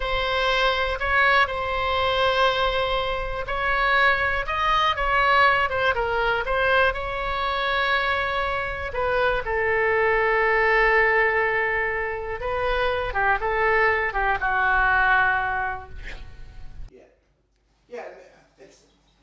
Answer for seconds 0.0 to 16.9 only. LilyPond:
\new Staff \with { instrumentName = "oboe" } { \time 4/4 \tempo 4 = 121 c''2 cis''4 c''4~ | c''2. cis''4~ | cis''4 dis''4 cis''4. c''8 | ais'4 c''4 cis''2~ |
cis''2 b'4 a'4~ | a'1~ | a'4 b'4. g'8 a'4~ | a'8 g'8 fis'2. | }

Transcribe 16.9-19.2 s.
Yeah, yeah. It's